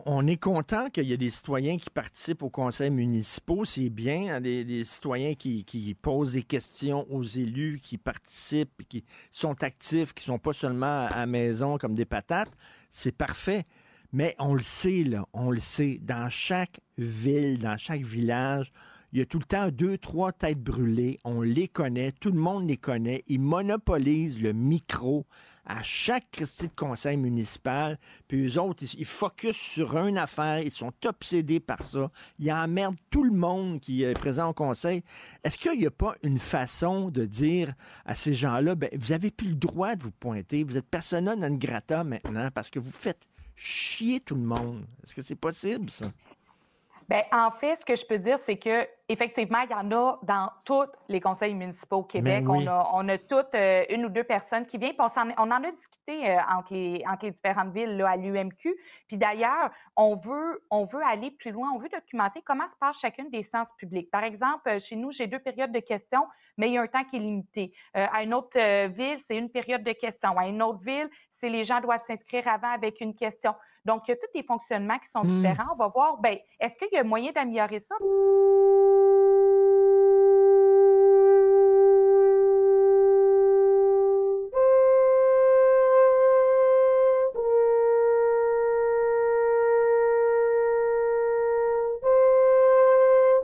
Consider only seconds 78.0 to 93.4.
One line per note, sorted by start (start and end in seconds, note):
78.00 84.52 G4
84.52 87.33 C5
87.35 92.02 A#4
92.02 93.43 C5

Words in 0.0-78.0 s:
on est content qu'il y ait des citoyens qui participent aux conseils municipaux. C'est bien, hein, des, des citoyens qui, qui posent des questions aux élus, qui participent, qui sont actifs, qui sont pas seulement à la maison comme des patates. C'est parfait. Mais on le sait, là, on le sait, dans chaque ville, dans chaque village, il y a tout le temps deux, trois têtes brûlées. On les connaît, tout le monde les connaît. Ils monopolisent le micro à chaque Christie de conseil municipal. Puis eux autres, ils, ils focus sur une affaire. Ils sont obsédés par ça. Ils emmerdent tout le monde qui est présent au conseil. Est-ce qu'il n'y a pas une façon de dire à ces gens-là, ben, vous avez plus le droit de vous pointer. Vous êtes persona non grata maintenant parce que vous faites chier tout le monde. Est-ce que c'est possible, ça? Ben, en fait, ce que je peux dire, c'est que effectivement, il y en a dans tous les conseils municipaux au Québec. Ben oui. On a, on a toutes euh, une ou deux personnes qui viennent. puis On, s'en- on en a discuté euh, entre, les, entre les différentes villes là, à l'UMQ. Puis d'ailleurs, on veut, on veut aller plus loin. On veut documenter comment se passe chacune des séances publiques. Par exemple, euh, chez nous, j'ai deux périodes de questions, mais il y a un temps qui est limité. Euh, à une autre euh, ville, c'est une période de questions. À une autre ville, c'est les gens doivent s'inscrire avant avec une question. Donc, il y a tous les fonctionnements qui sont Mm. différents. On va voir, ben, est-ce qu'il y a moyen d'améliorer ça?